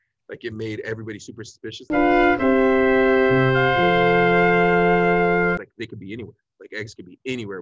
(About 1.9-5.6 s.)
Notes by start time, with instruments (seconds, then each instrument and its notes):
1.90 tuba D4, horn F4, oboe B4, trumpet F5
2.38 tuba C4, horn G4, oboe C5, trumpet E5
3.29 tuba C3
3.54 trumpet F5
3.76 tuba F3, horn A4